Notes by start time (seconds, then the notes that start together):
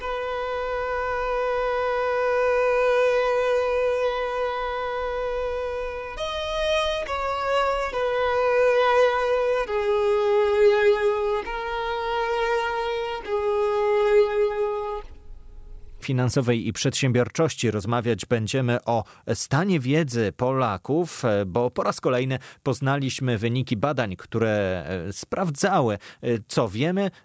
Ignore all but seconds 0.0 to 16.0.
0.00 B4
6.16 D#5
7.07 C#5
7.92 B4
9.66 G#4
11.45 A#4
13.25 G#4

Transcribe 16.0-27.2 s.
Finansowej i Przedsiębiorczości. Rozmawiać będziemy o stanie wiedzy Polaków, bo po raz kolejny poznaliśmy wyniki badań, które e, sprawdzały, e, co wiemy,